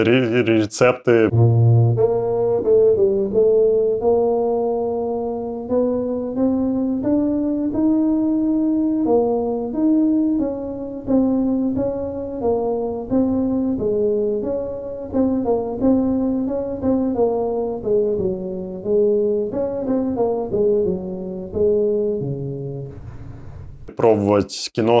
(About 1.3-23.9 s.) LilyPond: \new Staff \with { instrumentName = "tuba" } { \time 4/4 \tempo 4 = 89 ais,4 ais4 a8 g8 a4 | ais2~ ais8 b4 c'8~ | c'8 d'4 dis'2 ais8~ | ais8 dis'4 cis'4 c'4 cis'8~ |
cis'8 ais4 c'4 gis4 cis'8~ | cis'8 c'8 ais8 c'4 cis'8 c'8 ais8~ | ais8 gis8 fis4 gis4 cis'8 c'8 | ais8 gis8 fis4 gis4 cis4 | }